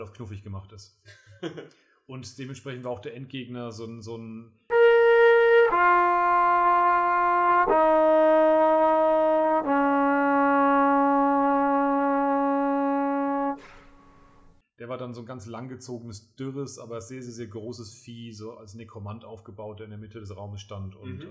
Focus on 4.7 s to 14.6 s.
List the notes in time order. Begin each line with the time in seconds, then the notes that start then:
4.70 A#4
5.71 F4
7.69 D#4
9.64 C#4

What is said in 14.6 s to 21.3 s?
der war dann so ein ganz langgezogenes, dürres, aber sehr, sehr, sehr großes Vieh, so als Nekromant aufgebaut, der in der Mitte des Raumes stand und mhm.